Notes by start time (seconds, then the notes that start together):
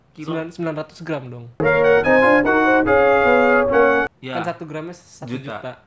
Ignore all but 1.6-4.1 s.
1.60 A#3 A#4 C#5 F5
1.83 F#5
2.03 C4 D#4 C5 G#5
2.21 D4 F4
2.44 D#4 F#4 A#4 F#5
2.64 C5
2.85 C#4 G#4 C#5 F5
3.24 B3
3.67 A#3 C#4 F#5